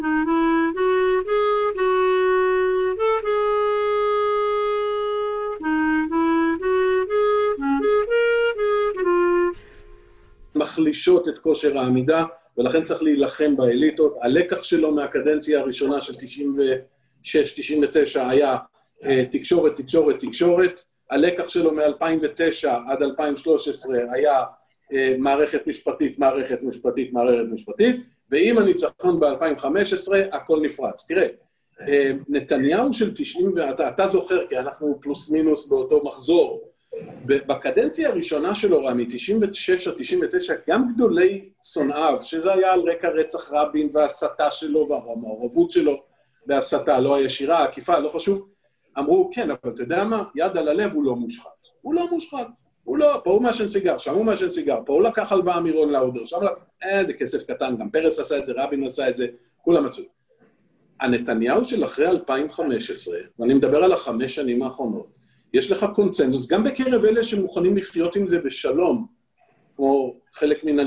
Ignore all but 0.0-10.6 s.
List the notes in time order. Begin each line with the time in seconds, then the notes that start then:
0.00 D#4
0.24 E4
0.73 F#4
1.24 G#4
1.74 F#4
2.96 A4
3.22 G#4
5.59 D#4
6.08 E4
6.58 F#4
7.06 G#4
7.57 C#4
7.79 G#4
8.06 A#4
8.55 G#4
8.94 F#4
9.03 F4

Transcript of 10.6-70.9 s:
מחלישות את כושר העמידה, ולכן צריך להילחם באליטות. הלקח שלו מהקדנציה הראשונה של 96-99 היה אה, תקשורת, תקשורת, תקשורת. הלקח שלו מ-2009 עד 2013 היה אה, מערכת משפטית, מערכת משפטית, מערכת משפטית, ועם הניצחון ב-2015 הכל נפרץ. תראה, אה, נתניהו של 90, ואתה אתה זוכר, כי אנחנו פלוס מינוס באותו מחזור, בקדנציה הראשונה שלו, רמי, 96 או 99, גם גדולי שונאיו, שזה היה על רקע רצח רבין וההסתה שלו והמעורבות שלו בהסתה, לא הישירה, העקיפה, לא חשוב, אמרו, כן, אבל אתה יודע מה? יד על הלב הוא לא מושחת. הוא לא מושחת. הוא לא, פה הוא מעשן סיגר, שם הוא מעשן סיגר, פה הוא לקח הלוואה מרון לאודר, שם לקח... אה, זה כסף קטן, גם פרס עשה את זה, רבין עשה את זה, כולם עשו. הנתניהו של אחרי 2015, ואני מדבר על החמש שנים האחרונות, יש לך קונצנזוס, גם בקרב אלה שמוכנים לחיות עם זה בשלום, כמו חלק